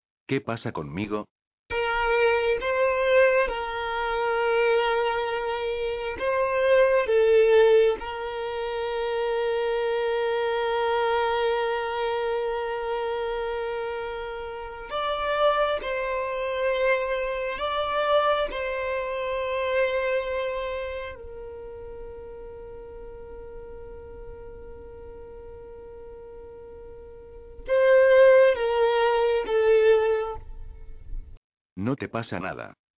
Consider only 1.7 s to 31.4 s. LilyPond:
\new Staff \with { instrumentName = "violin" } { \time 4/4 \tempo 4 = 67 ais'4 c''4 ais'2~ | ais'4 c''4 a'4 ais'4~ | ais'1~ | ais'2~ ais'8. d''4 c''16~ |
c''4.~ c''16 d''4 c''4~ c''16~ | c''4.~ c''16 ais'2~ ais'16~ | ais'1~ | ais'4 c''4 ais'4 a'4 | }